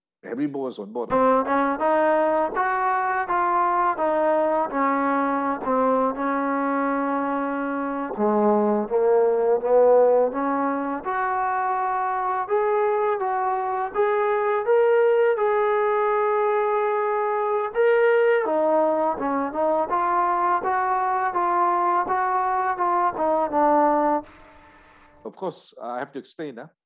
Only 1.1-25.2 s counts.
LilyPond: \new Staff \with { instrumentName = "trombone" } { \time 4/4 \tempo 4 = 83 c'8 cis'8 dis'4 fis'4 f'4 | dis'4 cis'4~ cis'16 c'8. cis'4~ | cis'4.~ cis'16 gis4 ais4 b16~ | b8. cis'4 fis'2 gis'16~ |
gis'8. fis'4 gis'4 ais'4 gis'16~ | gis'2. ais'4 | dis'4 cis'8 dis'8 f'4 fis'4 | f'4 fis'4 f'8 dis'8 d'4 | }